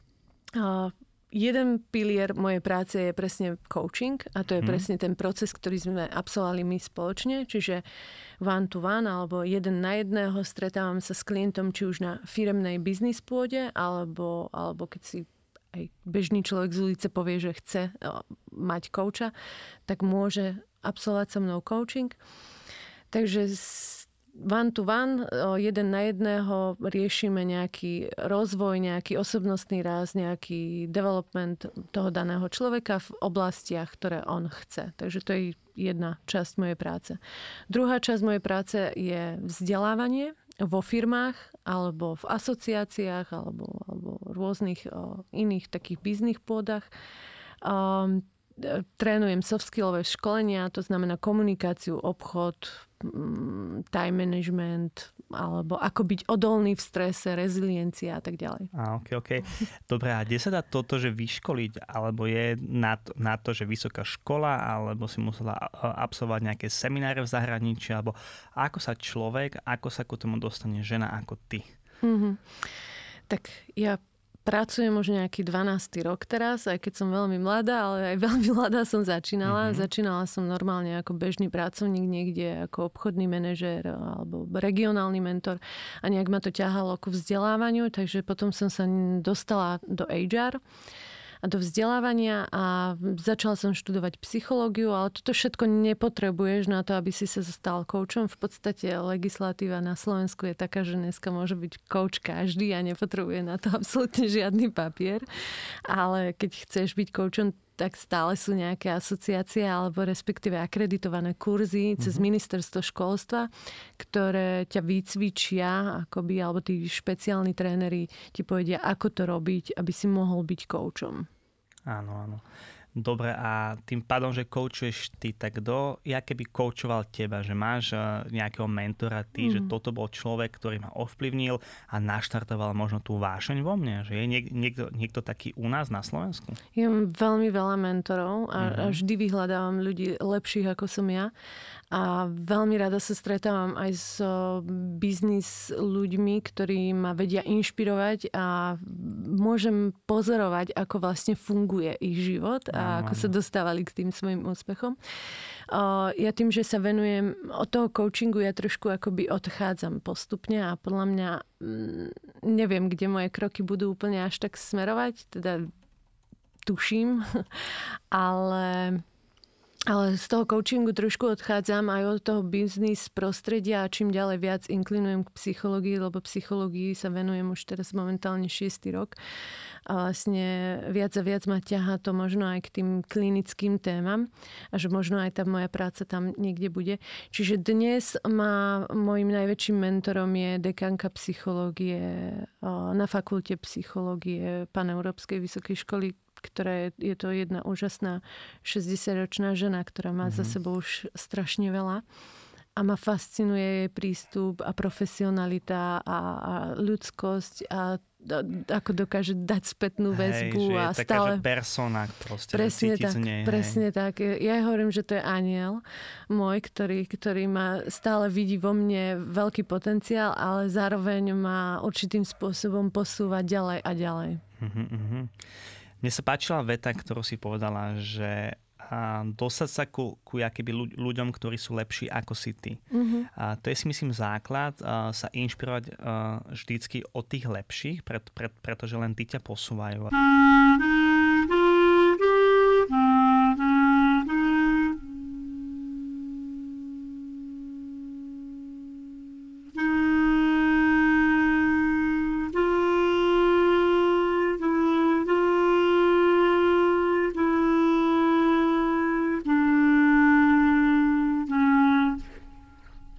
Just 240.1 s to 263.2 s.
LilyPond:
\new Staff \with { instrumentName = "clarinet" } { \time 4/4 \tempo 4 = 87 cis'4 dis'4 f'4 g'4 | c'4 cis'4 dis'4 cis'4~ | cis'1~ | cis'2 dis'2~ |
dis'2 f'2~ | f'4 e'4 f'2~ | f'4 e'2. | d'2. cis'4 | }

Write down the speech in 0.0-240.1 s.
Uh, jeden pilier mojej práce je presne coaching a to je hmm. presne ten proces, ktorý sme absolvovali my spoločne, čiže one to one alebo jeden na jedného stretávam sa s klientom či už na firemnej biznis pôde alebo, alebo keď si aj bežný človek z ulice povie, že chce mať kouča, tak môže absolvovať so mnou coaching. Takže one to one, jeden na jedného riešime nejaký rozvoj, nejaký osobnostný rast, nejaký development toho daného človeka v oblastiach, ktoré on chce. Takže to je jedna časť mojej práce. Druhá časť mojej práce je vzdelávanie vo firmách alebo v asociáciách alebo, alebo rôznych iných takých bizných pôdach. Um, trénujem soft skillové školenia, to znamená komunikáciu, obchod, time management, alebo ako byť odolný v strese, reziliencia a tak ďalej. A, okay, okay. Dobre, a kde sa dá toto, že vyškoliť? Alebo je na to, na to, že vysoká škola, alebo si musela absolvovať nejaké semináre v zahraničí, alebo ako sa človek, ako sa ku tomu dostane žena ako ty? Mm-hmm. Tak ja pracujem už nejaký 12. rok teraz, aj keď som veľmi mladá, ale aj veľmi mladá som začínala. Mm-hmm. Začínala som normálne ako bežný pracovník niekde, ako obchodný manažér alebo regionálny mentor a nejak ma to ťahalo ku vzdelávaniu, takže potom som sa dostala do HR do vzdelávania a začala som študovať psychológiu, ale toto všetko nepotrebuješ na to, aby si sa stal koučom. V podstate legislatíva na Slovensku je taká, že dneska môže byť kouč každý a nepotrebuje na to absolútne žiadny papier. Ale keď chceš byť koučom, tak stále sú nejaké asociácie alebo respektíve akreditované kurzy cez mm-hmm. ministerstvo školstva, ktoré ťa vycvičia, akoby, alebo tí špeciálni tréneri ti povedia, ako to robiť, aby si mohol byť koučom. Áno, áno. Dobre, a tým pádom, že koučuješ ty, tak kto, ja keby koučoval teba, že máš eh, nejakého mentora ty, mm. že toto bol človek, ktorý ma ovplyvnil a naštartoval možno tú vášeň vo mne, že je niek- niekto, niekto taký u nás na Slovensku? Ja mám veľmi veľa mentorov a, mm. a vždy vyhľadávam ľudí lepších ako som ja a veľmi rada sa stretávam aj s biznis ľuďmi, ktorí ma vedia inšpirovať a môžem pozorovať, ako vlastne funguje ich život a ako sa dostávali k tým svojim úspechom. Ja tým, že sa venujem od toho coachingu, ja trošku akoby odchádzam postupne a podľa mňa mm, neviem, kde moje kroky budú úplne až tak smerovať, teda tuším, ale ale z toho coachingu trošku odchádzam aj od toho biznis prostredia a čím ďalej viac inklinujem k psychológii, lebo psychológii sa venujem už teraz momentálne 6. rok. A vlastne viac a viac ma ťaha to možno aj k tým klinickým témam a že možno aj tá moja práca tam niekde bude. Čiže dnes má môjim najväčším mentorom je dekanka psychológie na fakulte psychológie Paneurópskej vysokej školy ktorá je, je to jedna úžasná 60-ročná žena, ktorá má mm-hmm. za mhm. sebou už strašne veľa a ma fascinuje jej prístup a profesionalita a, a ľudskosť a ako dokáže dať spätnú väzbu hej, a je stále... Taká, persona proste, presne tak, nej, presne hej. tak. Ja hovorím, že to je aniel môj, ktorý, ktorý ma stále vidí vo mne veľký potenciál, ale zároveň ma určitým spôsobom posúva ďalej a ďalej. Uh-huh, uh-huh. Mne sa páčila veta, ktorú si povedala, že a dostať sa ku, ku keby ľuďom, ktorí sú lepší ako si ty. Uh-huh. A to je si myslím základ a, sa inšpirovať a, vždycky od tých lepších, pred, pred, pretože len tí ťa posúvajú